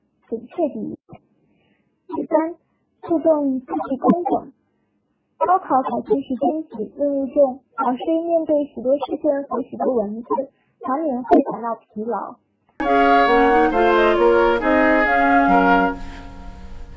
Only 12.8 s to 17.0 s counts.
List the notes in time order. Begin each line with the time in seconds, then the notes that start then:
12.80 C#4 G#4 C#5 F5
13.26 A#3 C#4 F#5
13.50 D#4
13.71 A3 F4 C5 F5
13.95 D#5
14.15 A#3 A#4 C#5
14.58 C4 D#4 G#4 D#5
15.05 C#4 F5
15.47 F#3 A#4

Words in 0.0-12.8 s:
准确第一。第三，注重字迹工整。高考考试时间紧，任务重，老师面对许多试卷和许多文字，难免会感到疲劳。